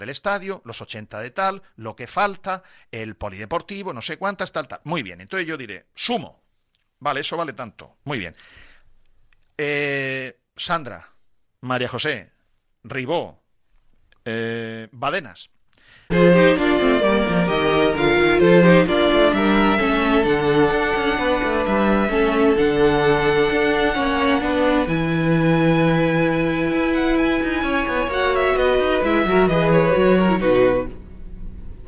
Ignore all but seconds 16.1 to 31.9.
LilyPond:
<<
  \new Staff \with { instrumentName = "violin" } { \time 4/4 \tempo 4 = 130 c''4 d''2 dis''4 | f''4 c''4 d''4 e''4~ | e''4 fis''2. | e''2 fis''2~ |
fis''2. gis''4~ | gis''2.~ gis''8 fis''8 | gis''2 fis''8 e''8 dis''4 | e''4 dis''8 cis''4. b'4 | }
  \new Staff \with { instrumentName = "violin" } { \time 4/4 gis'8 g'8 f'4 ais'2~ | ais'4 a'8 g'8 f'4 ais'4 | a'2. b'4~ | b'4 a'2.~ |
a'4 cis''4 b'2~ | b'1~ | b'4 cis''2 b'4~ | b'8 ais'8 b'4. ais'8 fis'4 | }
  \new Staff \with { instrumentName = "viola" } { \time 4/4 f'8 dis'8 d'8 c'8 ais4 g'4 | f'4. dis'8 d'2 | cis'4 d'2.~ | d'4 cis'4 d'2~ |
d'4 cis'4 d'4 e'4~ | e'1~ | e'2 fis'2 | e'8 fis'8 gis'4 fis'8. e'16 dis'4 | }
  \new Staff \with { instrumentName = "cello" } { \time 4/4 f4 ais8 a8 g8 f8 dis4 | d8 dis8 f4 ais8 a8 g4 | a4 d4 d'8 cis'8 b8 a8 | g4 a4 d2 |
d'4 ais4 b4 e4~ | e2. e'4~ | e'8 dis'8 cis'8 b8 ais4 b8 dis'8 | gis8 fis8 e4 fis4 b,4 | }
>>